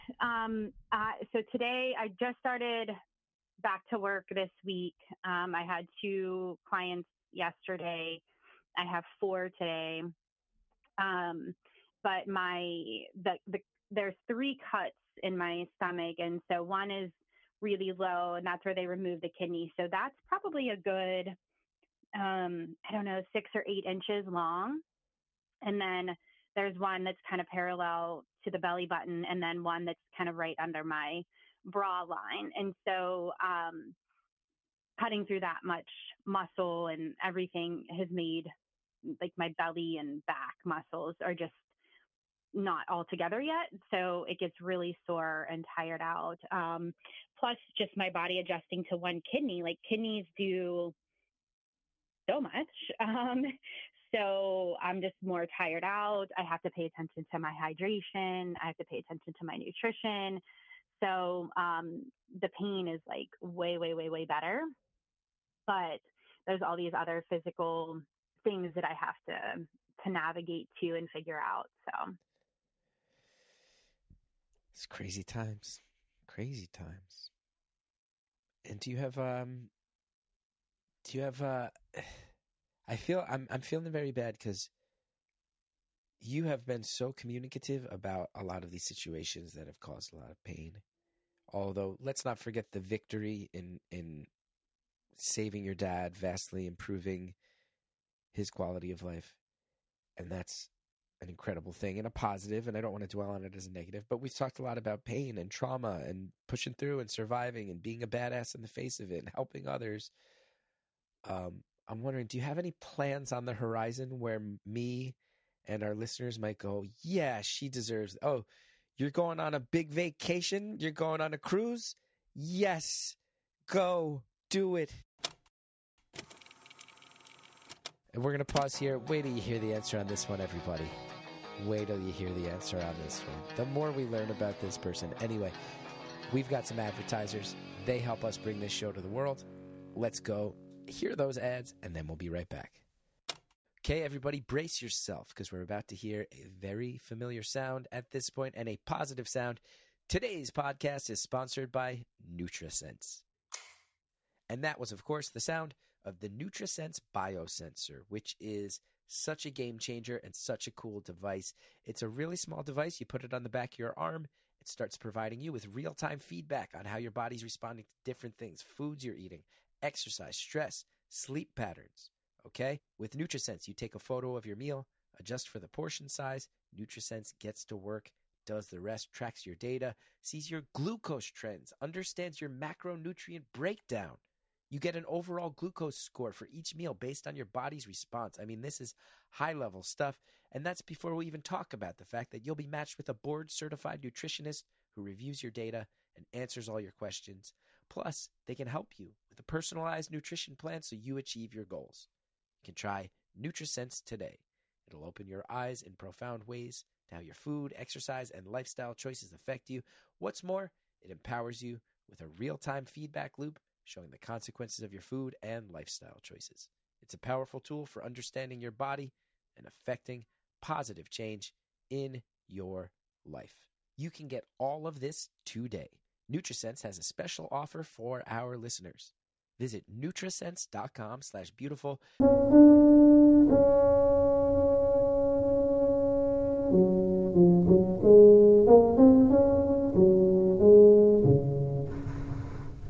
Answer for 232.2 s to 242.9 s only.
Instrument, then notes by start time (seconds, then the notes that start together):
tuba
232.20 C#4
232.50 D4
233.49 C#4
236.71 F#3
237.34 F3
237.67 F#3
238.02 G#3
238.66 A#3
238.97 C4
239.29 C#4
239.95 F#3
240.59 G#3
241.24 C#3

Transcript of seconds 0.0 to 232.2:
um, uh, so today I just started back to work this week. Um, I had two clients yesterday. I have four today. Um, but my the, the there's three cuts in my stomach, and so one is really low, and that's where they remove the kidney. So that's probably a good um, I don't know six or eight inches long, and then there's one that's kind of parallel to the belly button and then one that's kind of right under my bra line and so um, cutting through that much muscle and everything has made like my belly and back muscles are just not all together yet so it gets really sore and tired out um, plus just my body adjusting to one kidney like kidneys do so much um, so I'm just more tired out. I have to pay attention to my hydration. I have to pay attention to my nutrition. So um, the pain is like way, way, way, way better. But there's all these other physical things that I have to to navigate to and figure out. So It's crazy times. Crazy times. And do you have um do you have uh I feel I'm I'm feeling very bad cuz you have been so communicative about a lot of these situations that have caused a lot of pain. Although let's not forget the victory in in saving your dad, vastly improving his quality of life. And that's an incredible thing and a positive, and I don't want to dwell on it as a negative, but we've talked a lot about pain and trauma and pushing through and surviving and being a badass in the face of it and helping others. Um, I'm wondering, do you have any plans on the horizon where me and our listeners might go, yeah, she deserves, oh, you're going on a big vacation? You're going on a cruise? Yes, go do it. And we're going to pause here. Wait till you hear the answer on this one, everybody. Wait till you hear the answer on this one. The more we learn about this person. Anyway, we've got some advertisers. They help us bring this show to the world. Let's go hear those ads, and then we'll be right back. Okay, everybody, brace yourself because we're about to hear a very familiar sound at this point and a positive sound. Today's podcast is sponsored by NutriSense. And that was, of course, the sound of the NutriSense Biosensor, which is such a game changer and such a cool device. It's a really small device. You put it on the back of your arm, it starts providing you with real time feedback on how your body's responding to different things foods you're eating, exercise, stress, sleep patterns. Okay? With NutriSense, you take a photo of your meal, adjust for the portion size. NutriSense gets to work, does the rest, tracks your data, sees your glucose trends, understands your macronutrient breakdown. You get an overall glucose score for each meal based on your body's response. I mean, this is high level stuff. And that's before we even talk about the fact that you'll be matched with a board certified nutritionist who reviews your data and answers all your questions. Plus, they can help you with a personalized nutrition plan so you achieve your goals. You can try NutriSense today. It'll open your eyes in profound ways to how your food, exercise, and lifestyle choices affect you. What's more, it empowers you with a real time feedback loop showing the consequences of your food and lifestyle choices. It's a powerful tool for understanding your body and affecting positive change in your life. You can get all of this today. NutriSense has a special offer for our listeners. Visit Nutrisense.com slash beautiful.